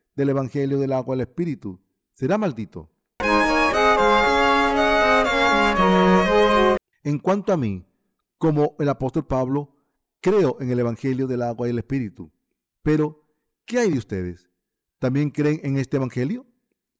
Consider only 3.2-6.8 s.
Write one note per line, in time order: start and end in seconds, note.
3.20 3.44 G#3
3.20 3.72 D#4
3.20 3.45 C5
3.20 3.73 G#5
3.44 3.69 A#3
3.44 3.72 C#5
3.72 3.97 C4
3.72 5.25 G#4
3.72 3.96 D#5
3.72 3.97 F#5
3.96 4.24 G#3
3.96 4.21 C5
3.96 4.73 F5
4.21 5.01 C#4
4.21 4.72 C#5
4.74 5.24 D#5
4.74 5.24 F#5
5.01 5.26 C4
5.24 5.51 A#3
5.24 5.78 C#4
5.24 6.25 C#5
5.24 5.74 F5
5.51 5.76 G#3
5.75 6.25 F#3
5.75 6.25 A#4
5.75 6.77 D#5
6.25 6.76 G#3
6.25 6.51 G#4
6.25 6.76 C5
6.52 6.78 F#4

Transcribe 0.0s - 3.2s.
del evangelio del agua y el espíritu, será maldito.